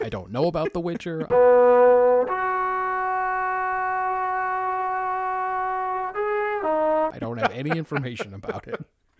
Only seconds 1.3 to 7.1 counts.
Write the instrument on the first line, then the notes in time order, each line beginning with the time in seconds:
trombone
1.30 B3
2.28 F#4
6.14 G#4
6.62 D#4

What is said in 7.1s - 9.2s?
I don't have any information about it.